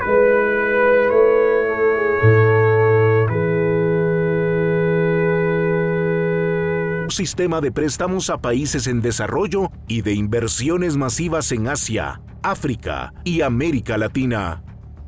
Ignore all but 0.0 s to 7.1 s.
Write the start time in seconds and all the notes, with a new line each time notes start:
0.00 G#3 E4 B4
1.09 A3 C#5
1.68 A4
1.95 G#4
2.19 A2 A4
3.28 E3 G#4 B4